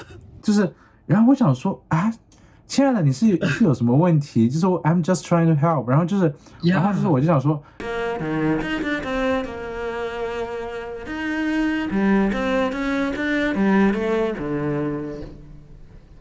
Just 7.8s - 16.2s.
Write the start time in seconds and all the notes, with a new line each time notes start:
7.80 A#3
8.19 D#3
8.61 D#4
8.82 D4
9.03 C4
9.44 A#3
11.06 D#4
11.90 G3
12.32 C4
12.72 C#4
13.16 D4
13.55 G3
13.93 A3
14.38 D3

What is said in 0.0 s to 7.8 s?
就是。然后我想说啊，亲爱的，你是 是有什么问题？就是 I'm just trying to help。然后就是，然后就是我就想说。